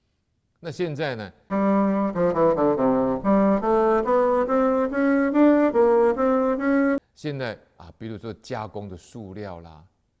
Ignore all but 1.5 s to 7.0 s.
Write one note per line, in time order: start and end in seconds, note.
1.50 2.13 G3
2.14 2.33 F3
2.33 2.54 E3
2.55 2.76 D3
2.76 3.18 C3
3.23 3.60 G3
3.60 4.03 A3
4.04 4.46 B3
4.47 4.89 C4
4.91 5.32 C#4
5.32 5.72 D4
5.72 6.15 A#3
6.15 6.57 C4
6.57 6.98 C#4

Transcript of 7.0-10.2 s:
现在啊，比如说加工的塑料啦，